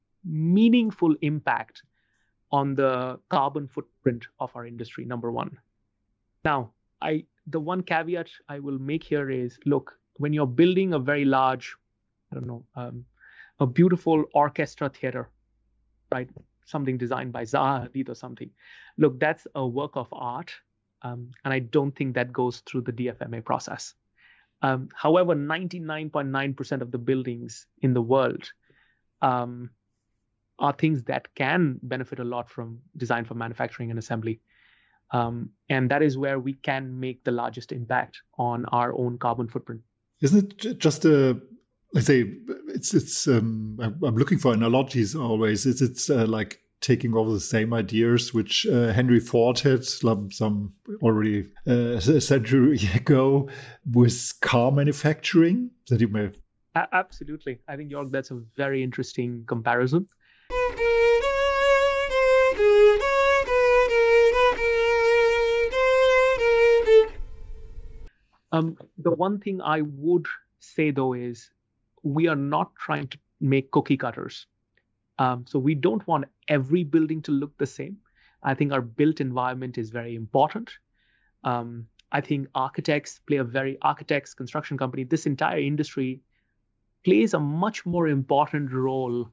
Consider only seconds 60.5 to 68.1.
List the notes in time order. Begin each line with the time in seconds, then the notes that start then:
60.50 B4
60.77 A#4
61.21 C#5
62.09 C5
62.57 G#4
63.00 C#5
63.47 B4
63.88 A#4
64.32 B4
64.56 A#4
65.71 C5
66.37 A#4
66.85 A4